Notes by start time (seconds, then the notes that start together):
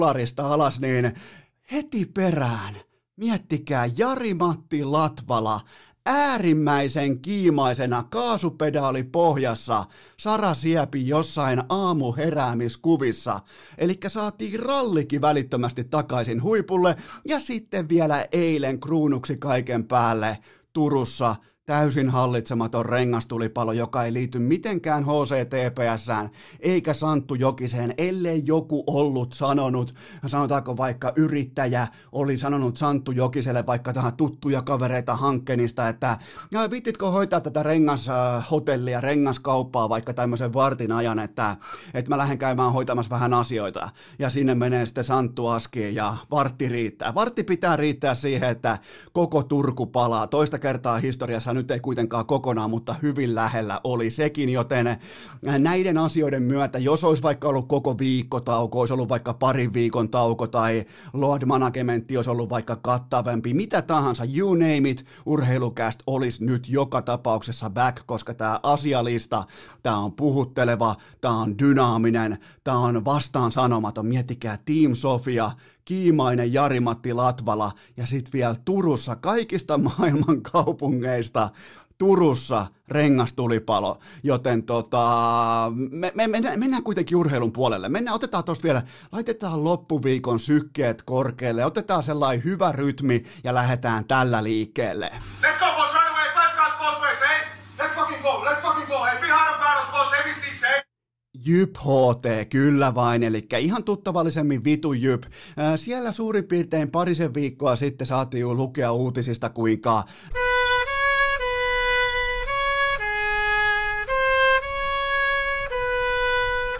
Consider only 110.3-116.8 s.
110.34 B4
110.86 C#5
111.39 B4
112.46 C#5
112.99 G#4
114.07 C5
114.61 C#5
115.70 B4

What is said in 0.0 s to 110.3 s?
polarista alas, niin heti perään, miettikää Jari-Matti Latvala, äärimmäisen kiimaisena kaasupedaali pohjassa Sara Siepi jossain aamuheräämiskuvissa. Eli saatiin rallikin välittömästi takaisin huipulle ja sitten vielä eilen kruunuksi kaiken päälle Turussa– täysin hallitsematon rengastulipalo, joka ei liity mitenkään HCTPSään eikä Santtu Jokiseen, ellei joku ollut sanonut, sanotaanko vaikka yrittäjä oli sanonut Santtu Jokiselle vaikka tähän tuttuja kavereita Hankkenista, että ja vittitkö hoitaa tätä rengashotellia, rengaskauppaa vaikka tämmöisen vartin ajan, että, että mä lähden käymään hoitamassa vähän asioita. Ja sinne menee sitten Santtu Aski ja vartti riittää. Vartti pitää riittää siihen, että koko Turku palaa. Toista kertaa historiassa nyt ei kuitenkaan kokonaan, mutta hyvin lähellä oli sekin, joten äh, näiden asioiden myötä, jos olisi vaikka ollut koko viikko tauko, olisi ollut vaikka parin viikon tauko tai Lord Managementti olisi ollut vaikka kattavampi, mitä tahansa, you name it, urheilukäst olisi nyt joka tapauksessa back, koska tämä asialista, tämä on puhutteleva, tämä on dynaaminen, tämä on vastaan sanomaton, miettikää Team Sofia, Kiimainen Jari-Matti Latvala ja sitten vielä Turussa kaikista maailman kaupungeista Turussa rengastulipalo, joten tota, me, me, mennään, mennään kuitenkin urheilun puolelle. Mennään, otetaan tuosta vielä, laitetaan loppuviikon sykkeet korkealle, otetaan sellainen hyvä rytmi ja lähdetään tällä liikkeelle. Let's go, boys, right away, both ways, hey? Let's fucking go, let's fucking go, hey, behind the battles, boys, hey? Jyp HT, kyllä vain, eli ihan tuttavallisemmin Vitu Jyp. Siellä suurin piirtein parisen viikkoa sitten saatiin lukea uutisista, kuinka